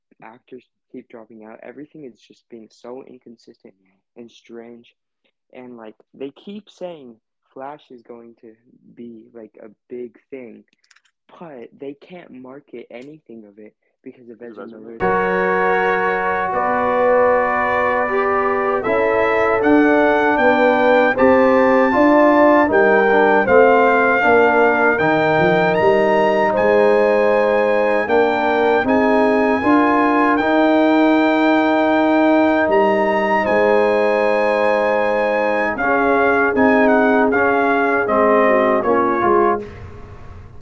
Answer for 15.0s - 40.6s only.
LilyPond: <<
  \new Staff \with { instrumentName = "trumpet" } { \time 4/4 \tempo 4 = 78 cis''2 d''2~ | d''4 e''4 fis''4 g''4 | a''2 g''4 f''4~ | f''4 g''4 ais''4 gis''4~ |
gis''4 g''4 gis''2 | g''2. ais''4 | gis''2. f''4 | gis''8 fis''8 f''4 dis''4 cis''4 | }
  \new Staff \with { instrumentName = "horn" } { \time 4/4 ais'2 b'2~ | b'4 a'2 b'4 | c''4 d''4 ais'4 c''4 | ais'2. c''4~ |
c''4 ais'4 gis'4 ais'4~ | ais'1 | c''2. gis'4~ | gis'2~ gis'8 fis'8 f'4 | }
  \new Staff \with { instrumentName = "trombone" } { \time 4/4 fis'1 | g'4 e'4 d'2 | g'4 f'4 dis'8 d'8 c'4 | d'4 dis'2.~ |
dis'4 d'4 dis'4 f'4 | dis'1~ | dis'2. cis'4 | dis'4 cis'4 c'4 cis'8 f'8 | }
  \new Staff \with { instrumentName = "tuba" } { \time 4/4 fis2 b2~ | b4 cis'4 d'4 b4 | c'4 d'4 g4 a4 | ais4 dis8 f8 g4 gis4~ |
gis4 ais4 c'4 d'4 | dis'2. g4 | gis2. cis'4 | c'4 cis'4 gis4 ais8 gis8 | }
>>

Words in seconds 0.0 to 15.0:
Actors keep dropping out. Everything is just being so inconsistent and strange. And like they keep saying Flash is going to be like a big thing, but they can't market anything of it because of Ezra Miller.